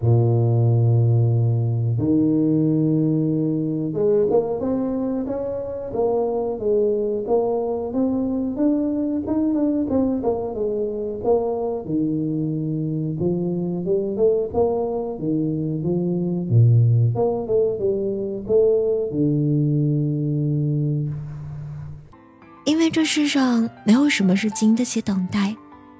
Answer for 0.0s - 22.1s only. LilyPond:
\new Staff \with { instrumentName = "tuba" } { \time 4/4 \tempo 4 = 91 ais,2. dis4~ | dis2 gis8 ais8 c'4 | cis'4 ais4 gis4 ais4 | c'4 d'4 dis'8 d'8 c'8 ais8 |
gis4 ais4 dis2 | f4 g8 a8 ais4 dis4 | f4 ais,4 ais8 a8 g4 | a4 d2. | }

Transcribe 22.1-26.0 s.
因为这世上没有什么是经得起等待。